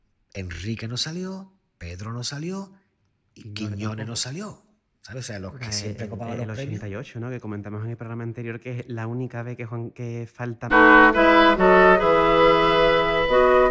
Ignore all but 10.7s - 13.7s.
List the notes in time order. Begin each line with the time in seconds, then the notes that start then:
10.70 A3 D#4 F#4 B4
11.13 G#3 E4 B4 E5
11.55 F#3 F#4 A4 D#5
11.96 E3 G#4 B4 E5
13.28 B3 F#4 D#5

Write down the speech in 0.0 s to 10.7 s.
Enrique no salió, Pedro no salió y Quiñones no salió. ¿Sabes? O sea, los que Eh, siempre el, copaban el los premios. 88, ¿no? Que comentamos en el programa anterior que es la única vez que, Juan, que falta